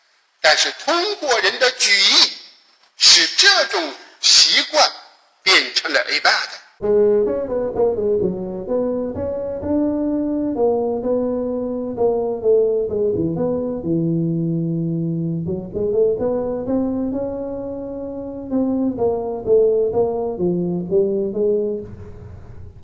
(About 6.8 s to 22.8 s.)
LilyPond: \new Staff \with { instrumentName = "tuba" } { \time 4/4 \tempo 4 = 128 gis4 cis'8 b8 ais8 gis8 fis4 | b4 cis'4 d'2 | ais4 b2 ais4 | a4 gis8 e8 b4 e4~ |
e2~ e8 fis8 gis8 a8 | b4 c'4 cis'2~ | cis'4 c'4 ais4 a4 | ais4 f4 g4 gis4 | }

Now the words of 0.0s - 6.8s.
但是通过人的举意，使这种习惯 变成了 a b a d